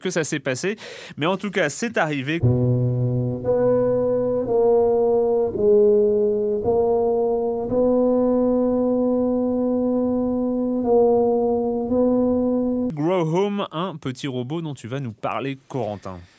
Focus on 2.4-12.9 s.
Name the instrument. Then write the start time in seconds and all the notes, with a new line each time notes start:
tuba
2.41 B2
3.43 B3
4.47 A#3
5.56 G#3
6.63 A#3
7.69 B3
10.84 A#3
11.89 B3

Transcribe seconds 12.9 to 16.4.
Grow Home, un petit robot dont tu vas nous parler, Corentin.